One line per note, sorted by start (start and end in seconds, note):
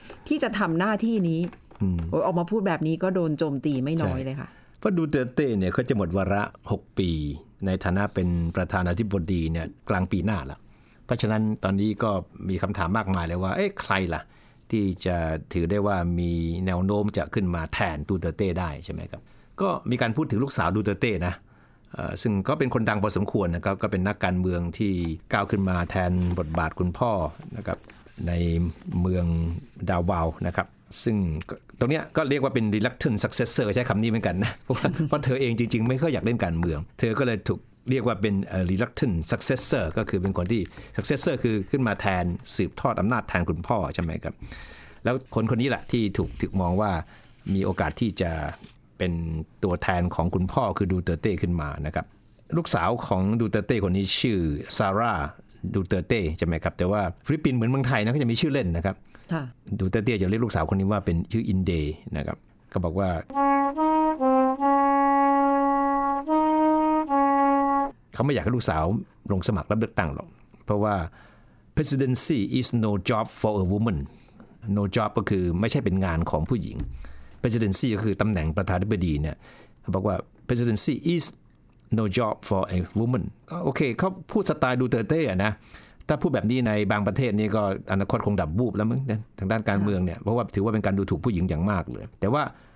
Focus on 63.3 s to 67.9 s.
63.30 63.72 C#4
63.73 64.14 D#4
64.16 64.56 C4
64.56 66.22 C#4
66.24 67.04 D#4
67.04 67.88 C#4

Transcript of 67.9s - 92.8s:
เขาไม่อยากให้ลูกสาวลงสมัครรับเลือกตั้งหรอกเพราะว่า presidency is no job for a woman no job ก็คือไม่ใช่เป็นงานของผู้หญิง presidency ก็คือตำแหน่งประธานาธิบดีเนี่ย เขาบอกว่า presidency is no job for a woman ก็โอเคเขาพูดสไตล์ดูเตอร์เต้อะนะ ถ้าพูดแบบนี้ในบางประเทศนี่ก็อนาคตคงดับบูบแล้วมึงนะทางด้านการเมืองเนี่ยเพราะว่าถือว่าเป็นการดูถูกผู้หญิงอย่างมากเลย แต่ว่า